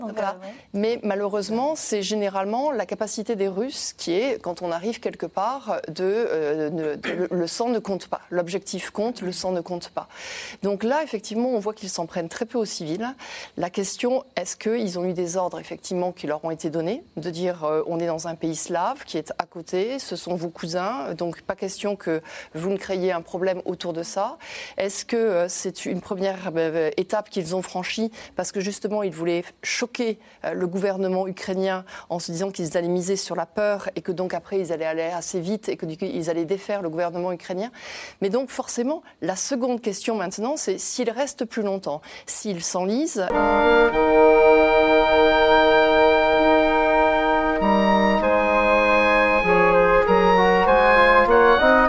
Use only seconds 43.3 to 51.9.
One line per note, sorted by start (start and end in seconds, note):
43.30 43.63 G#3
43.30 43.91 D4
43.30 48.20 A#4
43.30 43.92 F5
43.63 43.90 A#3
43.90 46.35 D#3
43.90 49.42 D#4
43.90 47.59 G5
46.38 47.60 D#4
47.60 48.20 G3
47.60 48.22 A#5
48.20 49.42 G#3
48.20 49.44 C5
48.20 50.06 G#5
49.42 50.04 F3
49.42 50.35 G#4
49.42 49.73 C#5
49.73 50.03 C5
50.06 50.66 F#3
50.06 50.65 A#4
50.06 50.67 A#5
50.37 50.96 F#4
50.65 51.25 G#3
50.65 51.27 C5
50.65 51.28 G#5
50.96 51.57 F4
51.25 51.56 A#3
51.25 51.58 C#5
51.25 51.88 F#5
51.58 51.88 C4
51.58 51.88 D#4
51.58 51.88 D#5